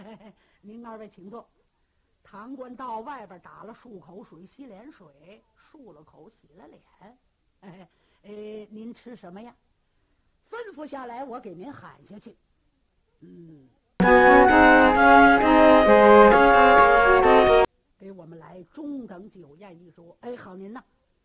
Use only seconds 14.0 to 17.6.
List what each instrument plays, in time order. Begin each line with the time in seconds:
14.00 saxophone B3, cello B3, flute F#4, clarinet G#5
14.24 saxophone C#4
14.44 cello C4, saxophone D#4, flute G#4, clarinet F#5
14.95 cello C#4, saxophone C#4, clarinet F5
15.40 cello C4, saxophone D#4, clarinet D#5
15.84 cello G#3, saxophone G#4, flute C5
16.29 cello C#4, flute C#5, clarinet F5
16.54 cello C4
16.78 cello A#3
17.02 saxophone F#4
17.21 cello C4, flute A4, clarinet D#5
17.46 cello A#3, flute A#4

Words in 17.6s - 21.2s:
给我们来中等酒宴一桌。哎，好您呐，